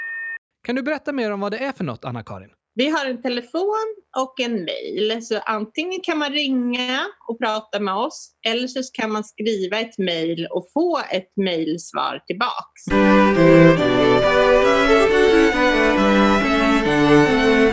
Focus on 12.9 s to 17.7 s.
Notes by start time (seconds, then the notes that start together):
12.90 G3 D4 G4 B4
13.34 E3 E4 C5
13.76 B2 D4 D5
13.98 A4
14.22 B3 G4 B4
14.62 C#4 E5
14.86 A4
14.98 G4
15.09 D4 F#4 F#5
15.30 C#4 E4
15.52 B3 D4 B4
15.72 A3
15.97 G3 E5
16.39 A3 C#4 A4
16.84 D3 D4 F#5
17.24 A3 C4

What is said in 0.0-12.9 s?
Kan du berätta mer om vad det är för något, Anna-Karin? Vi har en telefon och en mejl. Så antingen kan man ringa och prata med oss eller så kan man skriva ett mejl och få ett mejlsvar tillbaks.